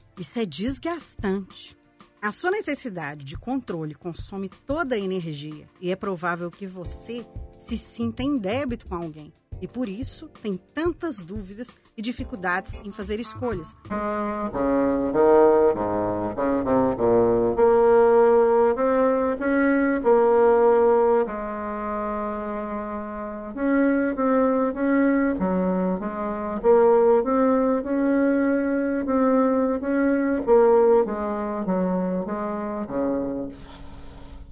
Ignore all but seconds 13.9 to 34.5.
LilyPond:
\new Staff \with { instrumentName = "bassoon" } { \time 4/4 \tempo 4 = 98 gis4 cis4 dis4 gis,4 | cis8 c8 ais,4 ais2 | c'4 cis'4 ais2 | gis2.~ gis8. cis'16~ |
cis'8. c'4 cis'4 fis4 gis16~ | gis8. ais4 c'4 cis'4~ cis'16~ | cis'8. c'4~ c'16 cis'4 ais4 | gis4 fis4 gis4 cis4 | }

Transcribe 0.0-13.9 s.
Isso é desgastante. A sua necessidade de controle consome toda a energia e é provável que você se sinta em débito com alguém e por isso tem tantas dúvidas e dificuldades em fazer escolhas,